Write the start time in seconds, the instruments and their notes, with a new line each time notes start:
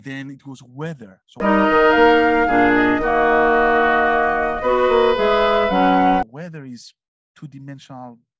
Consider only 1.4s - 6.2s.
1.40 bassoon G3, clarinet D#4, oboe A#4, flute D#5
1.69 bassoon D#3
1.91 bassoon A#3, flute F5
2.47 bassoon A#2, clarinet D4, oboe G#4
2.75 flute D#5
2.97 bassoon D#3, clarinet A#3, oboe F#4
4.61 bassoon B3, clarinet F#4, oboe B4
4.88 bassoon A#3
5.14 bassoon G#3, clarinet G#4, flute E5
5.69 bassoon F#3, clarinet C#4, flute F#5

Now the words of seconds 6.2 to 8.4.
weather is two-dimensional